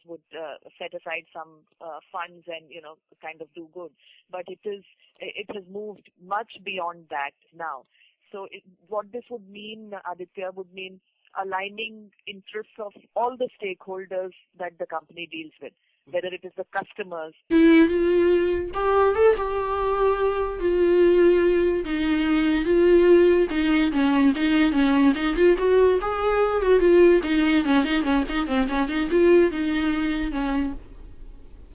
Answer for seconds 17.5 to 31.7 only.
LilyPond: \new Staff \with { instrumentName = "viola" } { \time 4/4 \tempo 4 = 145 e'4 f'2 g'4 | a'8 g'2. f'8~ | f'2~ f'8 dis'4.~ | dis'8 f'2 dis'4 cis'8~ |
cis'8 dis'4 cis'4 dis'8 f'8 fis'8~ | fis'8 gis'4. fis'8 f'4 dis'8~ | dis'8 cis'8 dis'8 cis'8 dis'8 c'8 cis'8 dis'8 | f'4 dis'2 cis'4 | }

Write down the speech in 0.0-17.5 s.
would uh, set aside some uh, funds and you know kind of do good. But it is it has moved much beyond that now. So it, what this would mean, Aditya, would mean aligning interests of all the stakeholders that the company deals with. Whether it is the customers